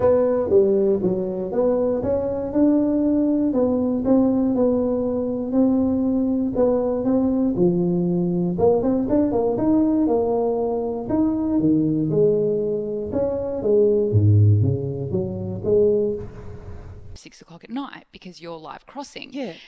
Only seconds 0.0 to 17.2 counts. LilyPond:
\new Staff \with { instrumentName = "tuba" } { \time 4/4 \tempo 4 = 119 b4 g4 fis4 b4 | cis'4 d'2 b4 | c'4 b2 c'4~ | c'4 b4 c'4 f4~ |
f4 ais8 c'8 d'8 ais8 dis'4 | ais2 dis'4 dis4 | gis2 cis'4 gis4 | gis,4 cis4 fis4 gis4 | }